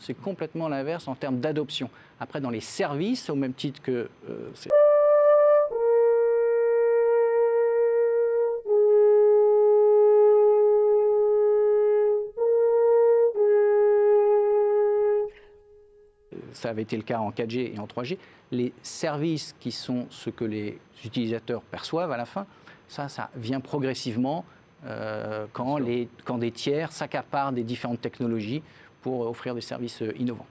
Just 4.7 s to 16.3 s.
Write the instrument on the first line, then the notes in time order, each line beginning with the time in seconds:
horn
4.70 D5
5.71 A#4
8.65 G#4
12.37 A#4
13.35 G#4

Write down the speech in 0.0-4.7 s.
C'est complètement l'inverse en termes d'adoption. Après, dans les services, au même titre que euh,